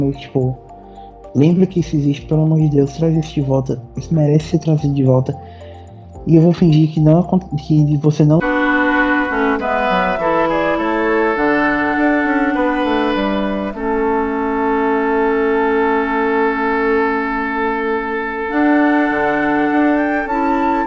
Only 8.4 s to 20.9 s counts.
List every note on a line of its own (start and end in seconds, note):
8.40 9.29 B3
8.40 9.29 D4
8.40 9.59 F#4
8.40 9.59 B4
9.29 9.58 A3
9.29 9.59 C#4
9.58 9.88 G#3
9.58 10.19 B3
9.58 10.18 B4
9.58 10.49 E5
9.89 10.17 F#3
10.17 10.76 E3
10.17 11.35 E4
10.17 10.48 A4
10.48 10.78 G#4
10.48 10.78 D5
10.76 11.36 A3
10.76 12.54 A4
10.76 11.36 C#5
11.35 11.96 D3
11.35 13.73 D4
11.35 13.14 F#5
11.97 12.24 D4
12.24 12.54 C#4
12.54 12.84 B3
12.54 13.73 B4
12.84 13.14 A3
13.14 13.73 G3
13.14 18.49 E5
13.73 18.48 A3
13.73 18.49 C#4
13.73 20.86 A4
18.49 20.27 D4
18.49 19.10 D4
18.49 19.97 F#5
19.10 19.69 D3
19.71 20.25 D4
19.97 20.27 G5
20.25 20.84 C#4
20.25 20.86 E4
20.25 20.86 A5